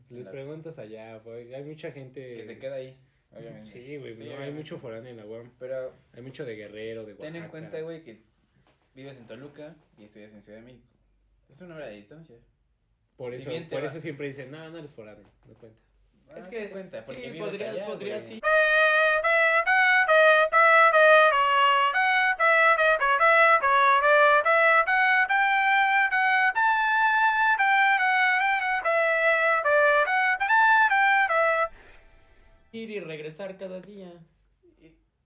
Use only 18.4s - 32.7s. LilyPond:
\new Staff \with { instrumentName = "trumpet" } { \time 4/4 \tempo 4 = 144 dis''2 e''4 fis''4 | dis''4 e''4 dis''4 cis''4~ | cis''8 fis''4 e''4 dis''8 cis''8 e''8~ | e''8 cis''4 d''4 e''4 fis''8~ |
fis''8 g''2 fis''4 a''8~ | a''2 g''4 fis''4 | g''8 fis''8 e''2 d''4 | fis''8. g''16 a''4 g''4 e''4 | }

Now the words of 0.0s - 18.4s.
que les La- preguntas allá, güey. Hay mucha gente. Que se queda ahí, obviamente. Sí, güey. Sí, no, hay mucho foráneo en la UAM. Pero Hay mucho de Guerrero, de Oaxaca. ten en cuenta, güey, que vives en Toluca y estudias en Ciudad de México. Es una hora de distancia. Por eso, por va- eso siempre dicen, no, no eres foráneo. No cuenta. Es Ah, que sí cuenta, porque sí, vives podrías, allá, podrías güey.